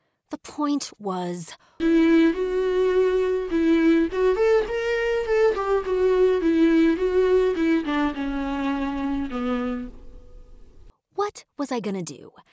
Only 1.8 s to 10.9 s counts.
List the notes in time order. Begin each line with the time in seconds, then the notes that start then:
1.80 E4
2.33 F#4
3.50 E4
4.12 F#4
4.36 A4
4.68 A#4
5.25 A4
5.55 G4
5.85 F#4
6.41 E4
6.96 F#4
7.55 E4
7.84 D4
8.14 C#4
9.30 B3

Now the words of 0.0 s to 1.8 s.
The point was,